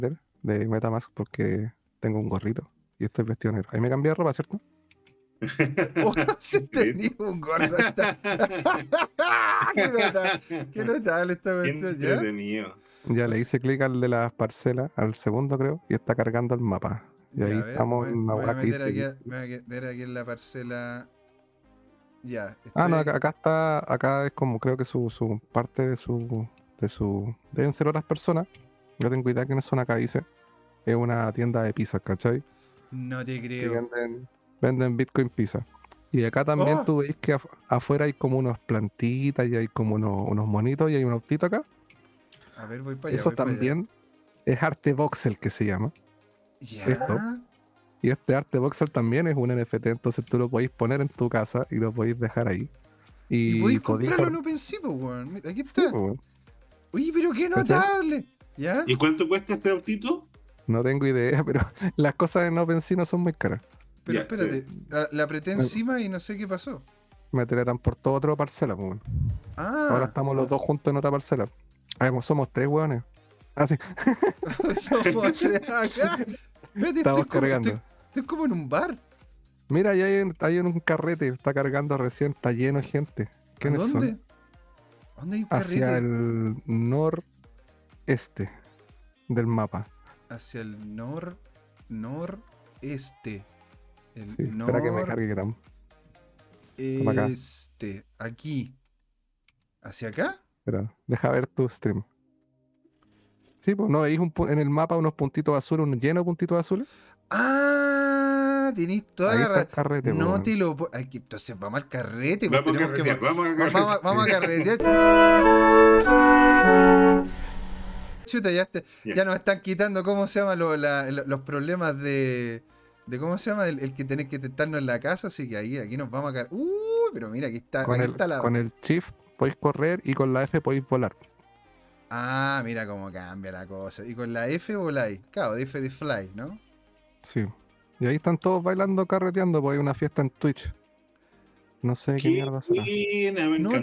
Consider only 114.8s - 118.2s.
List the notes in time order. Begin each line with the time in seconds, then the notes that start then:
114.80 G#3 E4 B4 E5
115.38 A3 A4 C#5
116.03 B3 D4 F#4 B4
116.62 F#3 C#4 A4